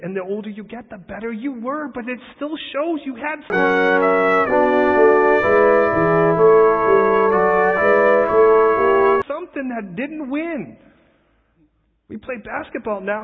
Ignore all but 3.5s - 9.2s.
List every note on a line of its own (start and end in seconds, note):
3.50 4.45 F#3
3.50 4.48 C#4
3.50 4.47 A#4
3.50 3.99 F#5
4.00 4.45 E5
4.45 4.94 B3
4.45 5.41 D4
4.45 5.41 F#4
4.45 6.36 D5
4.95 5.42 A3
5.41 5.91 G#3
5.41 7.31 E4
5.41 5.88 B4
5.91 6.36 E3
5.91 6.36 G#4
6.36 6.84 A3
6.36 7.79 A4
6.36 7.31 C#5
6.86 7.33 G3
7.31 7.80 F#3
7.31 7.76 F#4
7.31 8.26 D5
7.76 8.27 G#3
7.76 9.19 E4
7.76 8.28 B4
8.27 8.77 A3
8.27 8.75 A4
8.27 9.22 C#5
8.75 9.22 A#3
8.75 9.22 G4